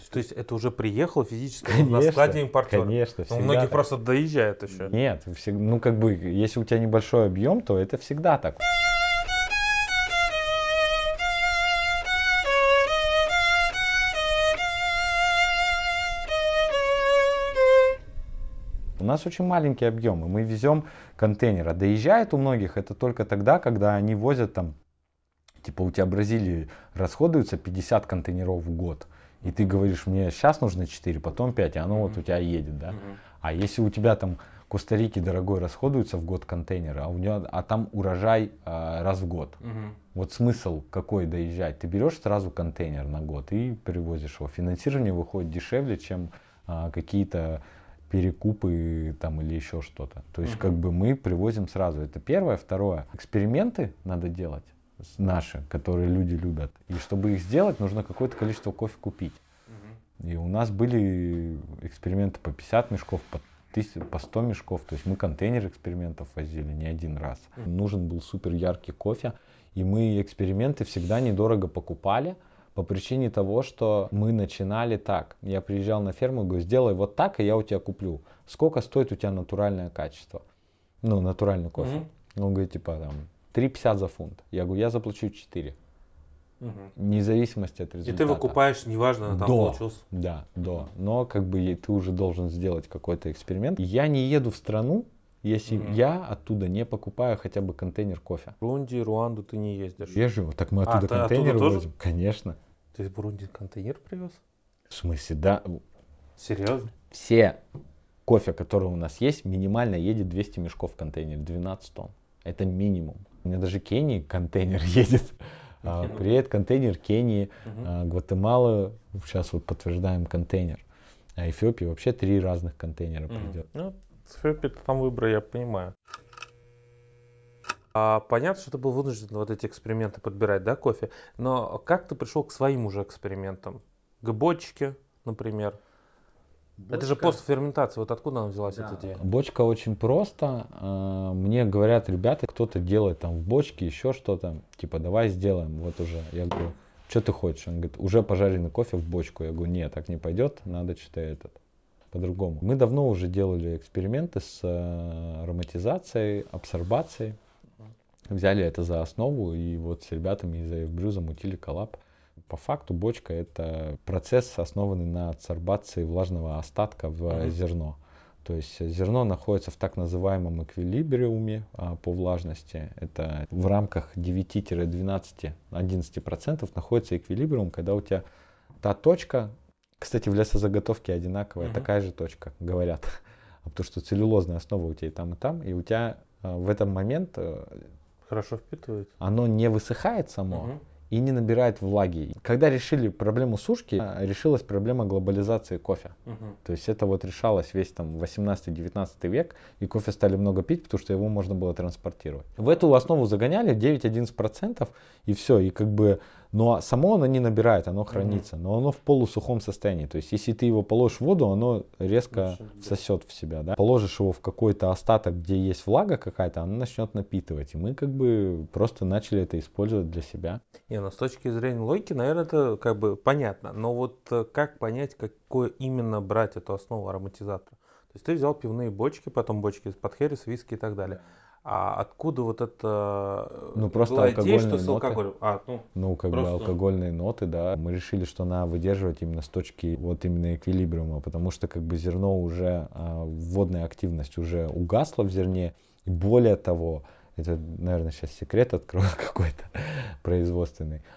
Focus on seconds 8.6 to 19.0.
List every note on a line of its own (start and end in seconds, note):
8.60 9.24 F5
9.28 9.49 F#5
9.50 9.87 G#5
9.87 10.09 F#5
10.10 10.30 F5
10.30 11.15 D#5
11.18 12.04 F5
12.05 12.44 F#5
12.44 12.87 C#5
12.87 13.29 D#5
13.29 13.71 F5
13.73 14.13 F#5
14.13 14.56 D#5
14.57 16.27 F5
16.28 16.70 D#5
16.71 17.54 C#5
17.54 17.97 C5